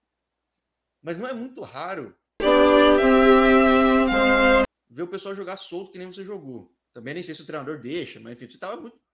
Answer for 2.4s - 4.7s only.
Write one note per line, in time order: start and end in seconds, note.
2.40 3.00 B3
2.40 2.99 D4
2.40 4.08 G4
2.40 2.97 D5
2.97 4.65 C4
2.97 4.11 C4
2.97 4.06 E5
4.06 4.65 G#3
4.06 4.65 C5
4.06 4.62 F5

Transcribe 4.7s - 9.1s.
ver o pessoal jogar solto que nem você jogou. Também nem sei se o treinador deixa, mas enfim, você estava muito.